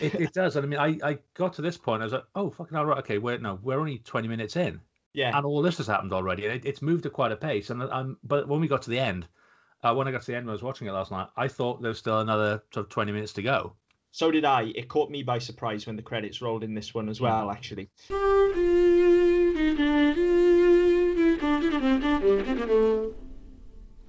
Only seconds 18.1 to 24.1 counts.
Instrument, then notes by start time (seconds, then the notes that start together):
viola
18.10 G4
18.54 F4
19.55 D#4
19.76 D4
20.15 F4
21.16 E4
21.41 D4
21.61 E4
21.71 D4
21.79 C4
22.02 D4
22.21 G3
22.45 C4
22.57 A#3
22.67 A3